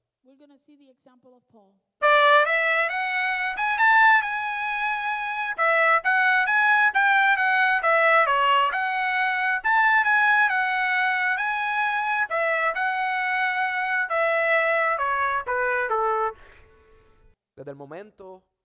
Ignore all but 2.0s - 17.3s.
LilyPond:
\new Staff \with { instrumentName = "trumpet" } { \time 4/4 \tempo 4 = 134 d''4 e''4 fis''4. gis''8 | a''4 gis''2. | e''4 fis''4 gis''4 g''4 | fis''4 e''4 cis''4 fis''4~ |
fis''4 a''4 gis''4 fis''4~ | fis''4 gis''2 e''4 | fis''2. e''4~ | e''4 cis''4 b'4 a'4 | }